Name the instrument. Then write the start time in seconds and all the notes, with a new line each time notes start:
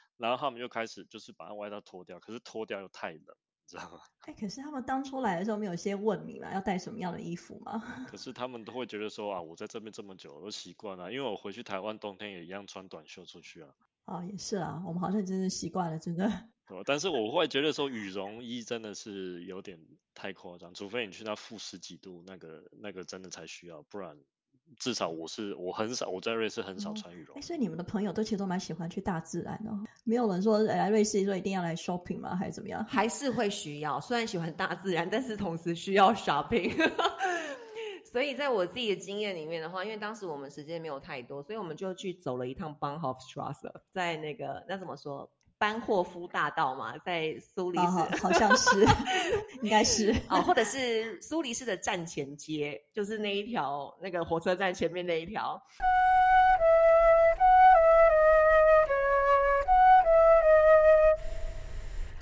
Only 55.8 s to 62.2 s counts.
flute
55.80 F#5
56.58 E5
57.37 F#5
57.74 E5
58.09 D#5
58.87 C#5
59.64 F#5
60.03 E5
60.41 D#5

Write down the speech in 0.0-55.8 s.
然后他们就开始就是把外套脱掉，可是脱掉又太冷。知道吗？哎，可是他们当初来的时候没有先问你嘛，要带什么样的衣服吗？可是他们都会觉得说啊，我在这边这么久，我都习惯了，因为我回去台湾冬天也一样穿短袖出去啊。啊，也是啊，我们好像真是习惯了，真的。但是我会觉得说羽绒衣真的是有点太夸张，除非你去到负十几度，那个那个真的才需要，不然。至少我是我很少我在瑞士很少穿羽绒，所以你们的朋友都其实都蛮喜欢去大自然的，没有人说来瑞士说一定要来 shopping 吗？还是怎么样？还是会需要，虽然喜欢大自然，但是同时需要 shopping。所以在我自己的经验里面的话，因为当时我们时间没有太多，所以我们就去走了一趟 Bahnhofstrasse，在那个那怎么说？班霍夫大道嘛，在苏黎世，好像是，应该是。哦，或者是苏黎世的站前街，就是那一条那个火车站前面那一条，